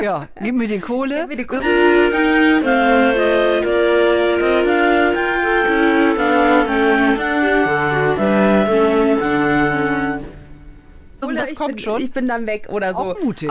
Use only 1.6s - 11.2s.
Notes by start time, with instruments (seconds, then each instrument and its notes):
1.60 cello D4, viola F4, clarinet A#4 A#5
2.11 cello D#4, viola D#4, clarinet G5
2.61 cello A3, viola C4, clarinet C5 F5
3.14 viola F4, clarinet D#5
3.63 cello A#3, clarinet A#4 D5
4.39 cello C4, clarinet D#5
4.64 cello D4, clarinet F5
5.14 cello F4, clarinet G5
5.42 clarinet A4
5.67 cello C#4, viola E4
6.16 cello B3, viola D4, clarinet F5
6.65 cello A3, viola C#4, clarinet G5
7.16 cello D4, viola D4, clarinet F#5
7.42 clarinet G4
7.65 cello D3, clarinet A4
7.92 clarinet F#4
8.16 cello G3, clarinet B4 E5
8.66 cello A3, viola C#4, clarinet A4
9.19 cello D3, viola D4, clarinet F#5
9.70 viola C#4